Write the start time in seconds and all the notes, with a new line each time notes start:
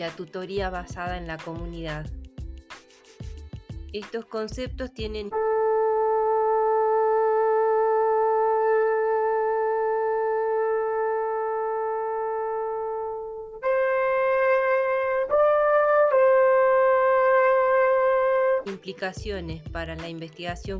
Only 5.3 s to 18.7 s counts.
5.32 A4
13.61 C5
15.30 D5
16.11 C5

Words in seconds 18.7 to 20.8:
implicaciones para la investigación